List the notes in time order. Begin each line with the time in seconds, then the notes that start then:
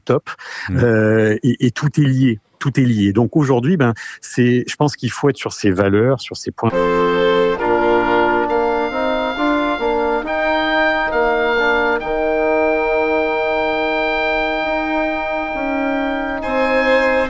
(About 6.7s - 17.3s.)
6.70 F3 C4 A4 C5
7.58 A#2 D4 F4 A#4
8.46 A#3 A#4 F5
8.90 C4 D#4
9.36 D4 F4
9.78 A#3 D4
10.22 D#4 G5
11.11 A#3 F5
11.58 D4
12.00 D#3 D#4 G5
14.63 D#4
15.54 C#4
16.42 C4 C5 G#5